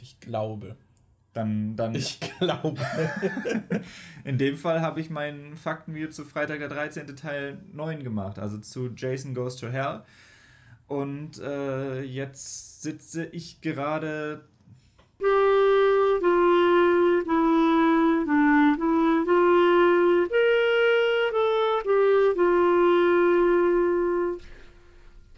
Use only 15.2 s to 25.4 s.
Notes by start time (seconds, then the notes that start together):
15.20 G4
16.20 F4
17.25 E4
18.25 D4
18.77 E4
19.25 F4
20.29 A#4
21.31 A4
21.84 G4
22.35 F4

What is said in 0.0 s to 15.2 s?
Ich glaube. Dann, dann Ich glaube. In dem Fall habe ich mein Faktenvideo zu Freitag der 13. Teil 9 gemacht, also zu Jason Goes to Hell. Und äh, jetzt sitze ich gerade